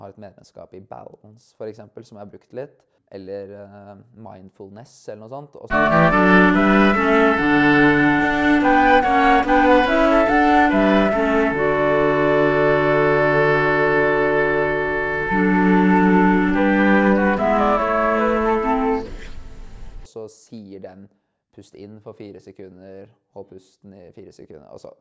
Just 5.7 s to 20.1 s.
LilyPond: <<
  \new Staff \with { instrumentName = "flute" } { \time 4/4 \tempo 4 = 144 d''2 e''2 | fis''2. g''4 | fis''4 g''8 fis''8 e''4 fis''4 | e''2 d''2~ |
d''1~ | d''2. a'4~ | a'2 b'2 | e''8 d''8 cis''4 b'8 a'4. | }
  \new Staff \with { instrumentName = "oboe" } { \time 4/4 fis'8 g'8 a'4 b'4 a'4~ | a'2. b'4 | cis''4 b'4. a'4. | b'4 a'2.~ |
a'1~ | a'1~ | a'2 g'4. fis'8 | e'1 | }
  \new Staff \with { instrumentName = "clarinet" } { \time 4/4 a4 d'2 cis'4 | d'1 | cis'4 d'4 e'4 d'4~ | d'4 cis'4 fis'2~ |
fis'1~ | fis'2. d'4~ | d'1 | b4 a2 c'4 | }
  \new Staff \with { instrumentName = "cello" } { \time 4/4 d8 e8 fis4 g4 a4 | d2 d'4 b4 | ais4 b4 cis'4 d'4 | g4 a4 d2~ |
d1~ | d2. fis4~ | fis2 g2 | gis4 a2. | }
>>